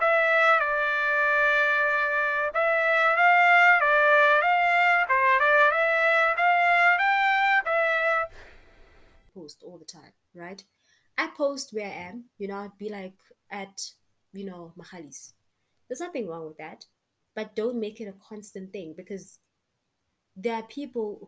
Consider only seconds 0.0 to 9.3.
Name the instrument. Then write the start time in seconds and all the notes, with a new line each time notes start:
trumpet
0.00 E5
0.59 D5
2.54 E5
3.16 F5
3.80 D5
4.41 F5
5.08 C5
5.39 D5
5.71 E5
6.37 F5
6.98 G5
7.65 E5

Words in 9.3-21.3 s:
post all the time, right? I post where I am, you know, I'd be like at, you know, Magalies. There's nothing wrong with that. But don't make it a constant thing because there are people